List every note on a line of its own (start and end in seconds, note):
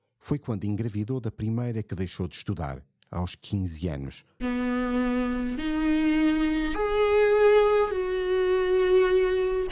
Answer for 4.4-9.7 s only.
4.40 5.58 B3
5.58 6.74 D#4
6.74 7.90 G#4
7.90 9.67 F#4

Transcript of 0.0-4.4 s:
Foi quando engravidou da primeira que deixou de estudar, aos 15 anos.